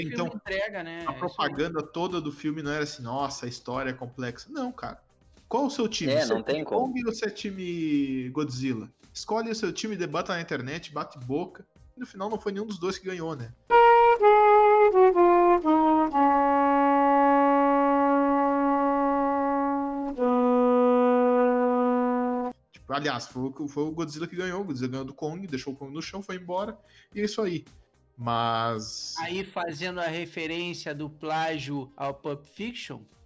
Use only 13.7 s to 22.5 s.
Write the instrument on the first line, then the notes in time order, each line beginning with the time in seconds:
saxophone
13.70 A#4
14.19 G#4
14.90 F#4
15.11 F4
15.61 D#4
16.08 C#4
20.14 B3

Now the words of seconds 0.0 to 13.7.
Então, entrega, né? a É propaganda toda do filme não era assim, nossa, a história é complexa. Não, cara. Qual o seu time? É, Você não tem time como. Kong ou você é time Godzilla? Escolhe o seu time, debata na internet, bate boca. E no final não foi nenhum dos dois que ganhou, né?